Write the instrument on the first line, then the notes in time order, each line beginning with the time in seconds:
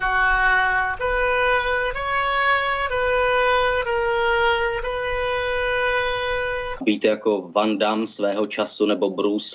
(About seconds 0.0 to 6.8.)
oboe
0.00 F#4
0.99 B4
1.94 C#5
2.90 B4
3.85 A#4
4.83 B4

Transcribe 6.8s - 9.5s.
být jako Van Damme svého času, nebo Bruce